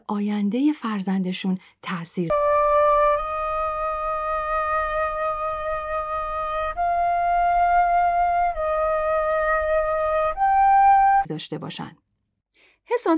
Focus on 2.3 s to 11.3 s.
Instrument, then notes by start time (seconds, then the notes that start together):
flute
2.30 D5
3.16 D#5
6.75 F5
8.54 D#5
10.34 G5